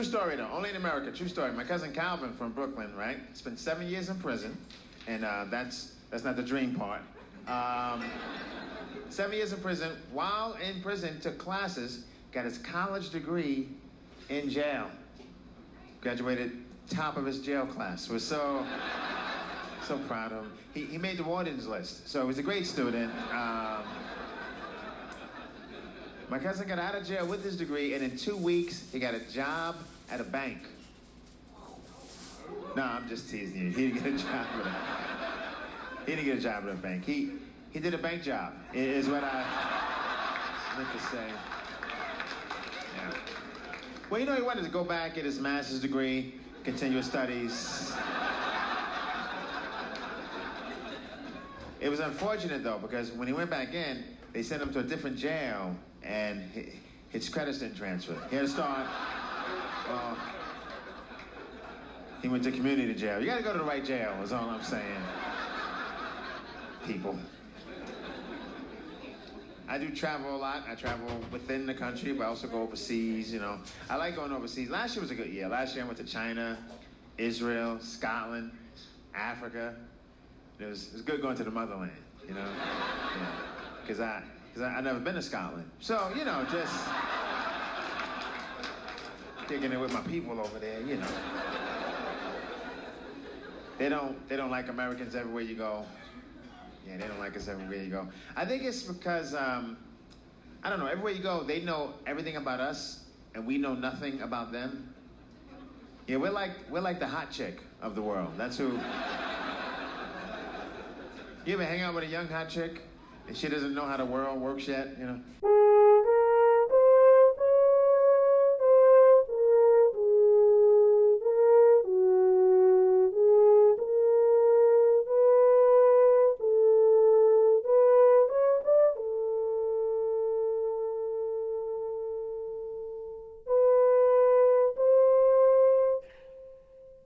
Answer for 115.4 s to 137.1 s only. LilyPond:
\new Staff \with { instrumentName = "horn" } { \time 4/4 \tempo 4 = 93 gis'4 ais'4 c''4 cis''4~ | cis''4 c''4 ais'4 gis'4~ | gis'4 ais'4 fis'2 | gis'4 ais'2 b'4~ |
b'4 a'2 b'4 | cis''8 d''8 a'2.~ | a'1 | b'2 c''2 | }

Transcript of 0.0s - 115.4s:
story though, only in America, true story. My cousin Calvin from Brooklyn, right? Spent seven years in prison, and uh, that's that's not the dream part. Um, seven years in prison. While in prison, took classes, got his college degree in jail. Graduated top of his jail class. Was so so proud of him. He, he made the wardens list, so he was a great student. Um, my cousin got out of jail with his degree, and in two weeks, he got a job at a bank. No, I'm just teasing you. He didn't get a job at a, he didn't get a job at a bank. He he did a bank job. Is what I meant to say. Yeah. Well, you know, he wanted to go back, get his master's degree, continue his studies. It was unfortunate though, because when he went back in, they sent him to a different jail and his credits didn't transfer. He had to start. Uh, he went to community jail. You got to go to the right jail. Is all I'm saying. People. I do travel a lot. I travel within the country, but I also go overseas. You know, I like going overseas. Last year was a good year. Last year I went to China, Israel, Scotland, Africa. It was, it was good going to the motherland. You know, because yeah. I because I've never been to Scotland. So, you know, just digging it with my people over there, you know. They don't, they don't like Americans everywhere you go. Yeah, they don't like us everywhere you go. I think it's because, um, I don't know, everywhere you go, they know everything about us, and we know nothing about them. Yeah, we're like, we're like the hot chick of the world. That's who. You ever hang out with a young hot chick? and she doesn't know how the world works yet, you know.